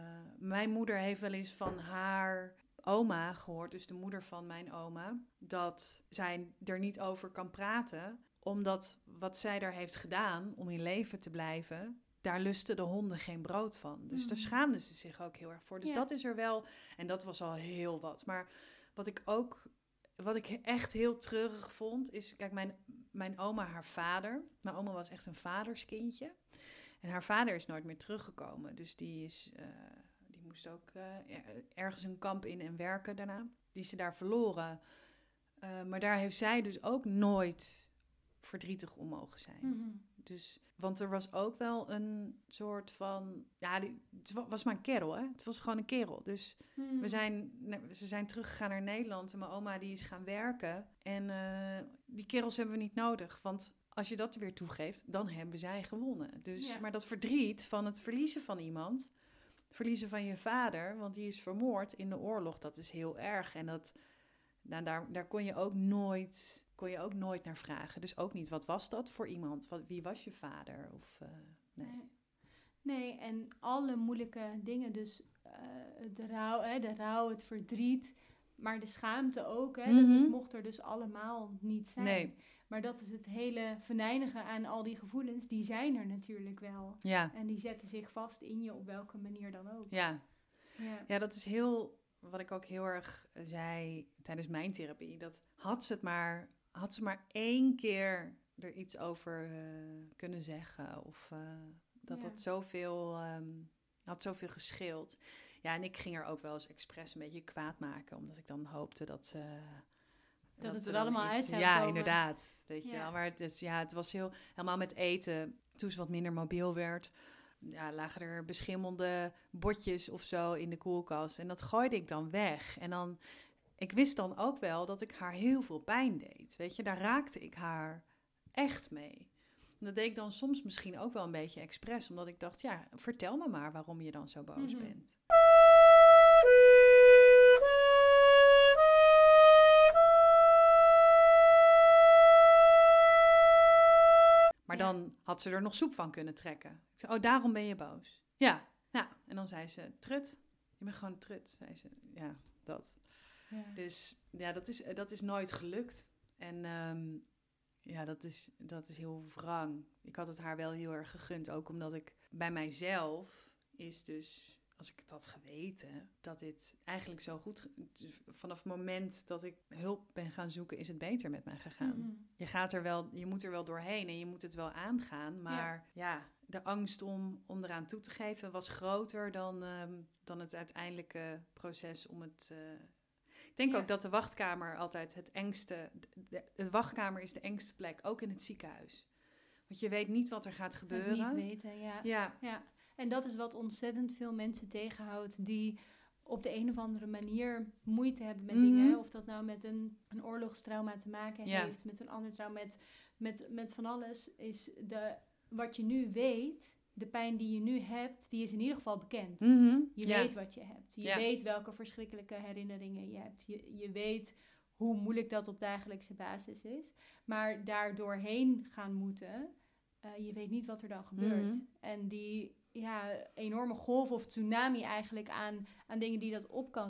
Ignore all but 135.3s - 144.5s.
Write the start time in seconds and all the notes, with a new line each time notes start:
135.30 E5
136.43 B4
137.60 C#5
138.76 D#5
139.93 E5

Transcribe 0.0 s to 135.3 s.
mijn moeder heeft wel eens van haar oma gehoord, dus de moeder van mijn oma, dat zij er niet over kan praten, omdat wat zij daar heeft gedaan om in leven te blijven, daar lusten de honden geen brood van. Dus daar hmm. schaamden ze zich ook heel erg voor. Dus dat is er wel, en dat was al heel wat. Maar wat ik ook, wat ik echt heel treurig vond, is, kijk, mijn, mijn oma, haar vader, mijn oma was echt een vaderskindje. En haar vader is nooit meer teruggekomen. Dus die is. Uh, die moest ook uh, ergens een kamp in en werken daarna. Die ze daar verloren. Uh, maar daar heeft zij dus ook nooit verdrietig om mogen zijn. Mm -hmm. Dus, want er was ook wel een soort van. Ja, die, het was maar een kerel, hè? Het was gewoon een kerel. Dus mm -hmm. we zijn, ze zijn teruggegaan naar Nederland. En mijn oma die is gaan werken. En uh, die kerels hebben we niet nodig. Want als je dat weer toegeeft, dan hebben zij gewonnen. Dus, Ja. Maar dat verdriet van het verliezen van iemand, verliezen van je vader, want die is vermoord in de oorlog, dat is heel erg. En dat, nou, daar, daar kon, je ook nooit, kon je ook nooit naar vragen. Dus ook niet, wat was dat voor iemand? Wat, wie was je vader? Of, eh, nee. Nee. Nee, en alle moeilijke dingen, dus eh, de, rouw, hè, de rouw, het verdriet, maar de schaamte ook. Hè, dat, Mhm. dat mocht er dus allemaal niet zijn. Nee. Maar dat is het hele venijnige aan al die gevoelens, die zijn er natuurlijk wel. Ja, En die zetten zich vast in je op welke manier dan ook. ja. Ja. Ja, dat is heel, wat ik ook heel erg zei tijdens mijn therapie. Dat had ze het maar, had ze maar één keer er iets over eh, kunnen zeggen. Of eh, dat Ja. dat zoveel, ehm, had zoveel gescheeld. Ja, en ik ging er ook wel eens expres een beetje kwaad maken. Omdat ik dan hoopte dat ze... het ze er allemaal iets- uit zou Ja, komen. inderdaad. Weet je Ja. wel. Maar het, is, ja, het was heel... Helemaal met eten, toen ze wat minder mobiel werd... Ja, lagen er beschimmelde botjes of zo in de koelkast. En dat gooide ik dan weg. En dan... Ik wist dan ook wel dat ik haar heel veel pijn deed. Weet je, daar raakte ik haar echt mee. En dat deed ik dan soms misschien ook wel een beetje expres. Omdat ik dacht, ja, vertel me maar waarom je dan zo boos Mhm. bent.